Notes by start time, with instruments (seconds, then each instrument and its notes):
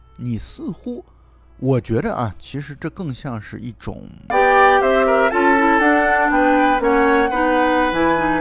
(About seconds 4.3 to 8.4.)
4.30 bassoon B3, clarinet G4, oboe D5, flute G5
4.81 bassoon C4, oboe C5, flute E5
5.06 oboe A#4
5.30 bassoon C#4, clarinet F4, oboe A4, flute A5
5.57 clarinet E4
5.79 bassoon D4, clarinet D4, flute F#5
6.29 bassoon B3, oboe B4, flute G5
6.78 bassoon A#3, clarinet C#4, oboe C#5, flute F#5
7.29 bassoon B3, clarinet D#4, oboe B4
7.91 bassoon E3, clarinet E4, flute G#5
8.17 clarinet D#4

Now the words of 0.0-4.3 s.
你似乎我觉得啊，其实这更像是一种